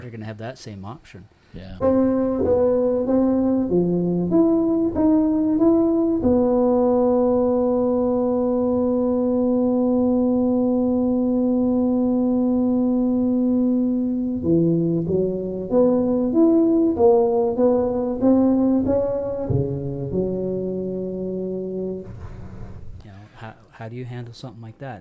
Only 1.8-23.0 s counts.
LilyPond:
\new Staff \with { instrumentName = "tuba" } { \time 4/4 \tempo 4 = 95 c'4 b4 c'4 f4 | e'4 dis'4 e'4 b4~ | b1~ | b1~ |
b1 | e4 fis4 b4 e'4 | ais4 b4 c'4 cis'4 | cis4 fis2. | }